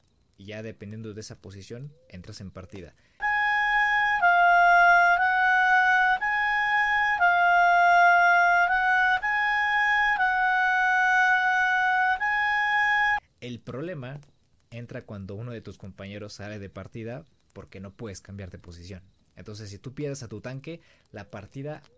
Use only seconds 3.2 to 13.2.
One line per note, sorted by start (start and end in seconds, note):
3.20 4.20 G#5
4.20 5.18 F5
5.18 6.18 F#5
6.20 7.19 G#5
7.19 8.68 F5
8.68 9.18 F#5
9.21 10.17 G#5
10.17 12.17 F#5
12.19 13.19 G#5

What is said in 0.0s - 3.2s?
Y ya dependiendo de esa posición, entras en partida.